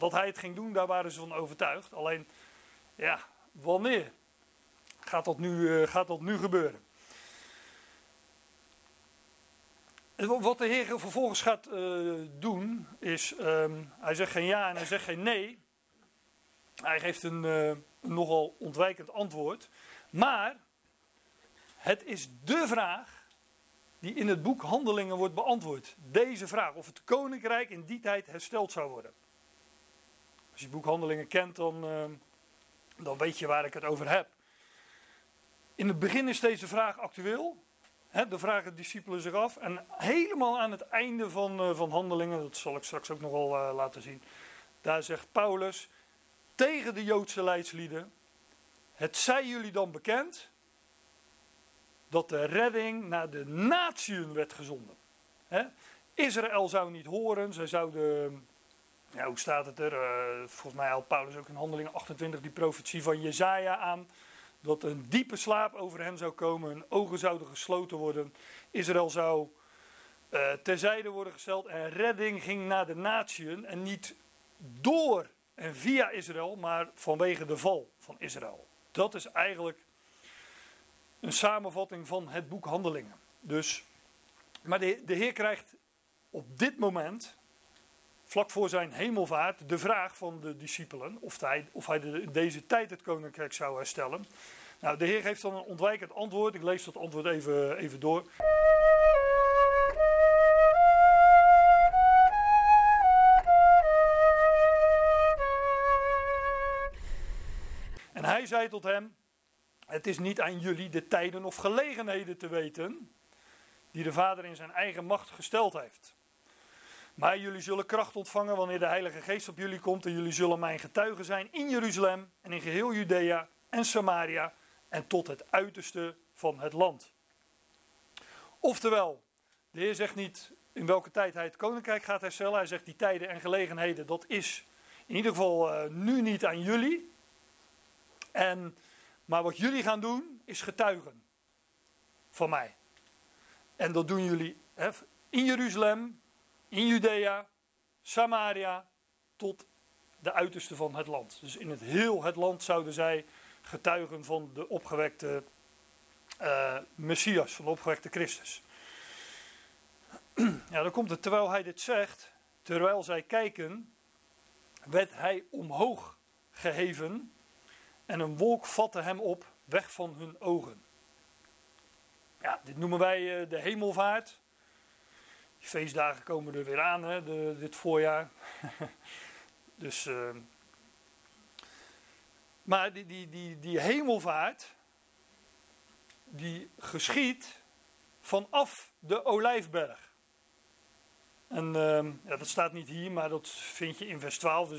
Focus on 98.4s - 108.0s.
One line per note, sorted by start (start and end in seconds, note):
98.40 99.13 D#5
99.13 99.91 C#5
99.95 100.73 D#5
100.73 101.90 F5
101.90 102.29 F#5
102.30 103.01 G#5
103.01 103.40 F#5
103.45 103.82 F5
103.82 105.37 D#5
105.37 106.93 C#5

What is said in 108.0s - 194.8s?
En hij zei tot hem: Het is niet aan jullie de tijden of gelegenheden te weten die de Vader in zijn eigen macht gesteld heeft. Maar jullie zullen kracht ontvangen wanneer de Heilige Geest op jullie komt. En jullie zullen mijn getuigen zijn in Jeruzalem en in geheel Judea en Samaria en tot het uiterste van het land. Oftewel, de Heer zegt niet in welke tijd hij het koninkrijk gaat herstellen. Hij zegt die tijden en gelegenheden, dat is in ieder geval uh, nu niet aan jullie. En, maar wat jullie gaan doen, is getuigen van mij. En dat doen jullie hè, in Jeruzalem, in Judea, Samaria, tot de uiterste van het land. Dus in het heel het land zouden zij getuigen van de opgewekte uh, Messias, van de opgewekte Christus. Ja, dan komt het, terwijl hij dit zegt, terwijl zij kijken, werd hij omhoog geheven en een wolk vatte hem op, weg van hun ogen. Ja, dit noemen wij uh, de hemelvaart. Feestdagen komen er weer aan, hè, de, dit voorjaar. dus, uh, maar die, die, die, die hemelvaart, die geschiet vanaf de Olijfberg. En uh, ja, dat staat niet hier, maar dat vind je in vers 12. Dus